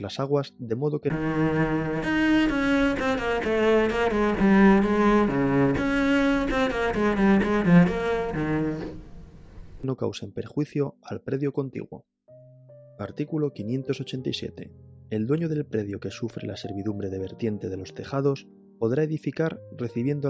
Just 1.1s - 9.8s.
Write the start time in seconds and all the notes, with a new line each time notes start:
1.10 D#3
2.03 D#4
2.49 C#4
2.99 C4
3.18 A#3
3.44 A3
3.90 A#3
4.10 G#3
4.39 G3
4.82 G#3
5.28 C#3
5.77 C#4
6.50 C4
6.70 A#3
6.94 G#3
7.17 G3
7.43 G#3
7.65 F3
7.87 A#3
8.33 D#3